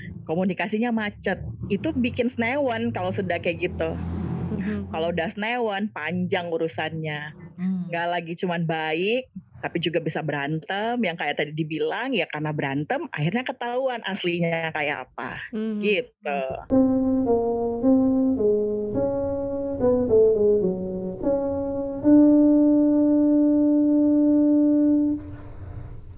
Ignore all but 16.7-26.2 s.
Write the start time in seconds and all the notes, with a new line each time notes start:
16.70 C4
17.26 A#3
17.82 C4
18.37 G#3
18.93 C#4
19.80 B3
20.09 A3
20.34 G#3
20.61 F#3
21.23 C#4
22.02 D4